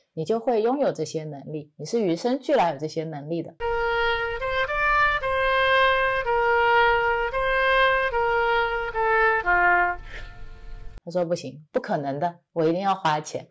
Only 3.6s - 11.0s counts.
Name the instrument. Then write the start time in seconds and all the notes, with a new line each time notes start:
oboe
3.60 A#4
4.40 C5
4.67 D5
5.21 C5
6.25 A#4
7.32 C5
8.12 A#4
8.94 A4
9.43 F4